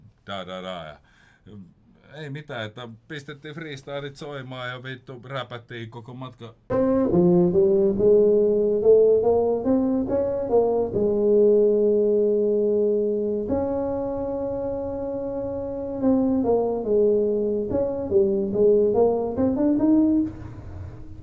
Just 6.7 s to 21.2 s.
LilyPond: \new Staff \with { instrumentName = "tuba" } { \time 4/4 \tempo 4 = 142 c'4 f4 g4 gis4~ | gis4 a4 ais4 c'4 | cis'4 ais4 gis2~ | gis1 |
cis'1~ | cis'2 c'4 ais4 | gis2 cis'4 g4 | gis4 ais4 c'8 d'8 dis'4 | }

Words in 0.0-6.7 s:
da da da. Ja, ei mitään, että pistettiin freestylit soimaan ja vittu räpättiin koko matka